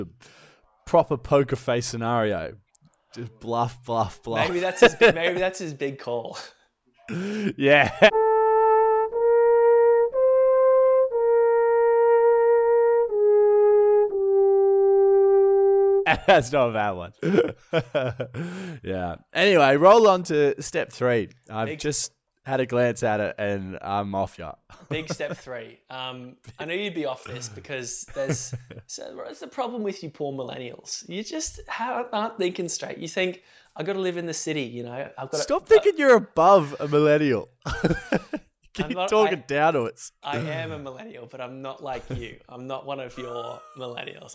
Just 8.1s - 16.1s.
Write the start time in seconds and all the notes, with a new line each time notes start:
8.11 A4
9.11 A#4
10.12 C5
11.11 A#4
13.09 G#4
14.10 G4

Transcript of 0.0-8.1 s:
a proper poker face scenario. Just bluff, bluff, bluff. maybe that's his. Maybe that's his big call. Yeah,